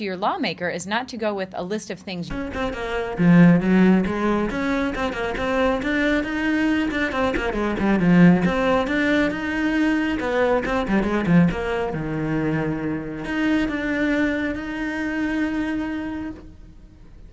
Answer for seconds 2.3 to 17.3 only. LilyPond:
\new Staff \with { instrumentName = "cello" } { \time 4/4 \tempo 4 = 137 cis'8 c'8 ais4 f4 fis4 | gis4 cis'4 c'8 ais8 c'4 | d'4 dis'4. d'8 c'8 ais8 | gis8 g8 f4 c'4 d'4 |
dis'2 b4 c'8 g8 | gis8 f8 ais4 dis2~ | dis4 dis'4 d'2 | dis'1 | }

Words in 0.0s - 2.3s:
your lawmaker is not to go with a list of things